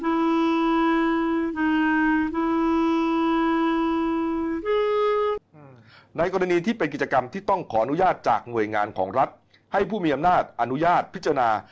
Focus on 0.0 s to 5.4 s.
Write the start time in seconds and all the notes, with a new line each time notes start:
0.00 E4
1.52 D#4
2.31 E4
4.62 G#4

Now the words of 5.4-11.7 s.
อืมในกรณีที่เป็นกิจกรรมที่ต้องขออนุญาตจากหน่วยงานของรัฐให้ผู้มีอำนาจอนุญาตพิจารณา